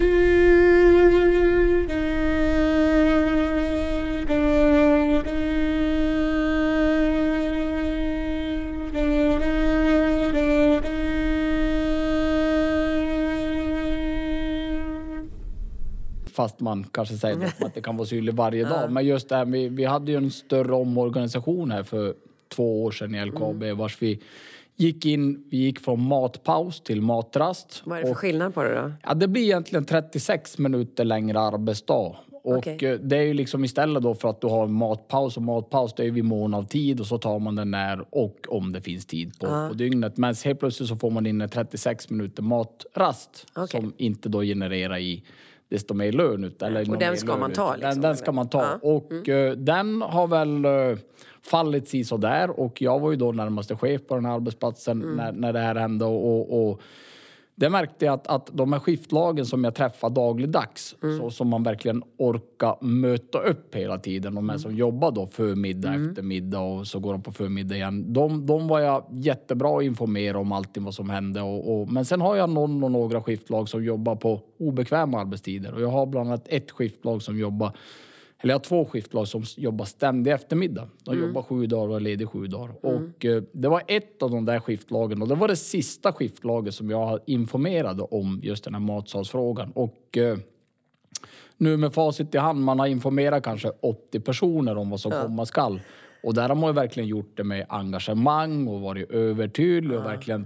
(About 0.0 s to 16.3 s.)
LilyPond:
\new Staff \with { instrumentName = "viola" } { \time 4/4 \tempo 4 = 126 f'1 | dis'1~ | dis'4 d'2 dis'4~ | dis'1~ |
dis'2~ dis'8. d'4 dis'16~ | dis'4.~ dis'16 d'4 dis'4~ dis'16~ | dis'1~ | dis'1 | }